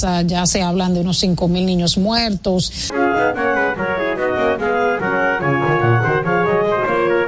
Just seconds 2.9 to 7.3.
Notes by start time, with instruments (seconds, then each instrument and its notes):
2.90 double bass C#4, horn F4, trumpet G#4, clarinet F5
3.13 double bass B3, horn D#4
3.33 double bass A#3, horn C#4, trumpet C#5, clarinet F#5
3.55 double bass G#3, trumpet B4
3.76 double bass F#3, horn F#4, trumpet A#4, clarinet C#5
3.97 horn E4, trumpet G#4
4.15 double bass B3, horn D#4, trumpet F#4, clarinet D#5
4.36 double bass A#3, horn C#4
4.57 double bass G#3, horn B3, trumpet G#4, clarinet F5
5.00 double bass F#3, horn C#4, trumpet A#4, clarinet F#5
5.37 double bass C#3, horn F4, trumpet C#5, clarinet G#5
5.65 double bass D#3
5.80 double bass A#2, clarinet F#5
6.03 double bass D#3, horn F#4, trumpet C5
6.23 double bass F3, horn G#4, trumpet C#5, clarinet F5
6.44 double bass F#3, clarinet D#5
6.62 double bass G#3
6.70 horn F#4, trumpet C5
6.85 double bass A#3, horn F4, clarinet C#5
7.09 trumpet A#4